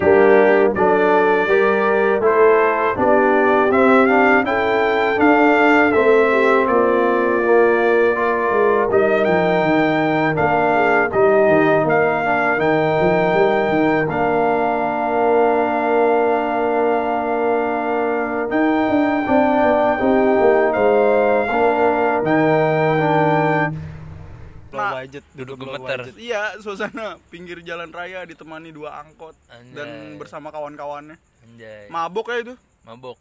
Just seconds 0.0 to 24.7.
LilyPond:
<<
  \new Staff \with { instrumentName = "trumpet" } { \time 4/4 \tempo 4 = 81 g'4 d''2 c''4 | d''4 e''8 f''8 g''4 f''4 | e''4 d''2. | dis''8 g''4. f''4 dis''4 |
f''4 g''2 f''4~ | f''1~ | f''4 g''2. | f''2 g''2 | }
  \new Staff \with { instrumentName = "horn" } { \time 4/4 d'4 a'4 ais'4 a'4 | g'2 a'2~ | a'8 g'8 f'2 ais'4~ | ais'2~ ais'8 gis'8 g'4 |
ais'1~ | ais'1~ | ais'2 d''4 g'4 | c''4 ais'2. | }
  \new Staff \with { instrumentName = "trombone" } { \time 4/4 ais4 d'4 g'4 e'4 | d'4 c'8 d'8 e'4 d'4 | c'2 ais4 f'4 | dis'2 d'4 dis'4~ |
dis'8 d'8 dis'2 d'4~ | d'1~ | d'4 dis'4 d'4 dis'4~ | dis'4 d'4 dis'4 d'4 | }
  \new Staff \with { instrumentName = "tuba" } { \time 4/4 g4 fis4 g4 a4 | b4 c'4 cis'4 d'4 | a4 ais2~ ais8 gis8 | g8 f8 dis4 ais4 g8 dis8 |
ais4 dis8 f8 g8 dis8 ais4~ | ais1~ | ais4 dis'8 d'8 c'8 b8 c'8 ais8 | gis4 ais4 dis2 | }
>>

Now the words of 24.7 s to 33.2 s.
low budget, Duduk dugem low gemeter. budget. Iya, suasana pinggir jalan raya ditemani dua angkot Anjay. dan bersama kawan-kawannya. Anjay. Mabok ya itu, Mabok.